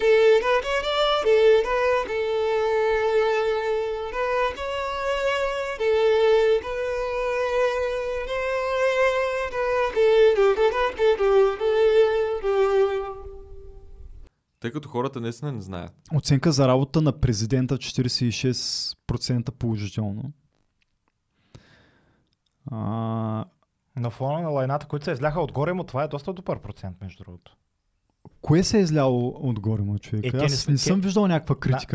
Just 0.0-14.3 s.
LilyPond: \new Staff \with { instrumentName = "violin" } { \time 4/4 \tempo 4 = 145 a'4 b'8 cis''8 d''4 a'4 | b'4 a'2.~ | a'2 b'4 cis''4~ | cis''2 a'2 |
b'1 | c''2. b'4 | a'4 g'8 a'8 b'8 a'8 g'4 | a'2 g'2 | }